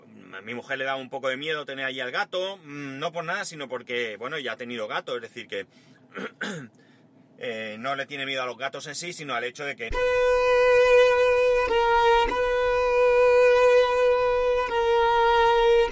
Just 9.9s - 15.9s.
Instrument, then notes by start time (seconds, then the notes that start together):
violin
9.93 B4
11.68 A#4
12.30 B4
14.68 A#4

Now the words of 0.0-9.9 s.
a mi mujer le da un poco de miedo tener allí al gato, mm, no por nada, sino porque, bueno, ya ha tenido gato, es decir, que eh, no le tiene miedo a los gatos en sí, sino al hecho de que